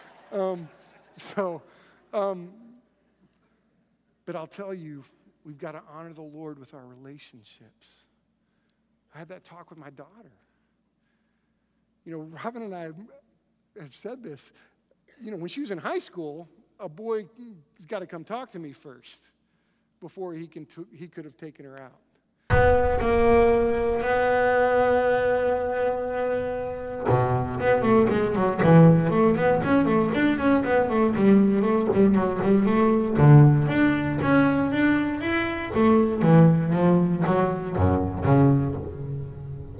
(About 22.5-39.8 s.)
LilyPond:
\new Staff \with { instrumentName = "double bass" } { \time 4/4 \tempo 4 = 118 b4 ais2 b4~ | b1~ | b4 b,4 b8 a8 gis8 fis8 | e4 a8 b8 cis'8 a8 d'8 cis'8 |
b8 a8 g4 a8 g8 fis8 g8 | a4 d4 d'4 cis'4 | d'4 e'4 a4 e4 | f4 fis4 fis,4 cis4 | }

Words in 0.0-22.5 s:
Um, so, um, but I'll tell you, we've got to honor the Lord with our relationships. I had that talk with my daughter. You know, Robin and I have said this. You know, when she was in high school, a boy's got to come talk to me first before he, can t- he could have taken her out.